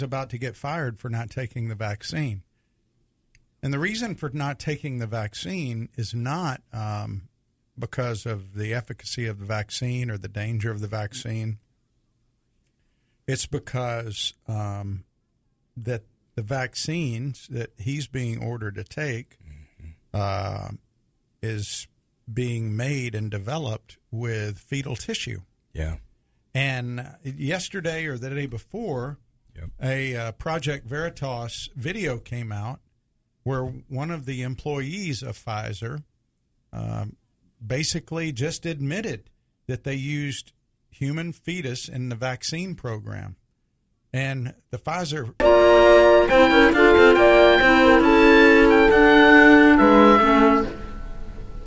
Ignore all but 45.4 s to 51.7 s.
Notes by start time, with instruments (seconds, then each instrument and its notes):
45.40 cello A#3, clarinet F4, horn D5, oboe A#5
46.28 cello C4, clarinet E4, horn C5, oboe G5
46.50 cello C#4, horn A#4
46.73 cello D4, clarinet F4, horn A4, oboe F5
46.97 cello C4
47.14 cello A#3, horn D5, oboe G5
47.59 cello C4, clarinet E4, horn C5
47.83 horn A#4
48.00 cello C#4, horn A4, oboe A5
48.69 oboe G5
48.90 clarinet D4, cello D4, oboe F#5
49.77 cello G#3, horn B4, oboe E5
50.19 cello A3, clarinet C#4, horn A4